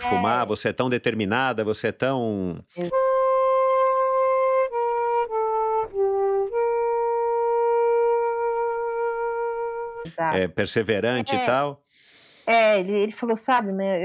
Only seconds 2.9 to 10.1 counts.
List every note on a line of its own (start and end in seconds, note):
2.90 4.69 C5
4.69 5.26 A#4
5.26 5.86 A4
5.90 6.49 G4
6.49 10.05 A#4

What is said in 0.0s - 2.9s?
fumar? Você é tão determinada, você é tão